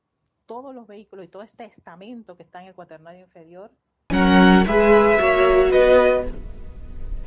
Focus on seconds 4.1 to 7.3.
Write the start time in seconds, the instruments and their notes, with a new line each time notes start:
4.10 cello F#3, viola C#4, violin A#4 F#5
4.66 cello G#3, viola G#4, violin B4 E5
5.18 cello A#3, viola F#4, violin C#5
5.70 cello B3, violin B4 D#5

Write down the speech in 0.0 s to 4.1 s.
todos los vehículos y todo este estamento que está en el cuaternario inferior